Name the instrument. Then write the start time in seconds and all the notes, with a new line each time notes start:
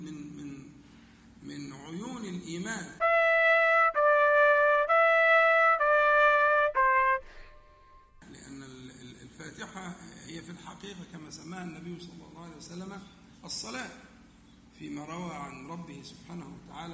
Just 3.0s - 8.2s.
trumpet
3.00 E5
3.94 D5
4.88 E5
5.79 D5
6.75 C5